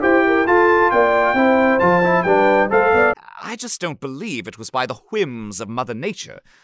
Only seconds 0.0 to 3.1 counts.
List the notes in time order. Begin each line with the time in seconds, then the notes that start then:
0.00 E4 G4 C5 G5
0.26 A#4
0.46 F4 A4 A5
0.90 A#3 D5 G5
1.33 C4 E4 C5
1.79 F3 F4 A5
2.03 E4
2.22 G3 D4 B4 G5
2.69 A3 A4 C5 F5
2.93 B3 D5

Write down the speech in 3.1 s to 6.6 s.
I just don't believe it was by the whims of Mother Nature.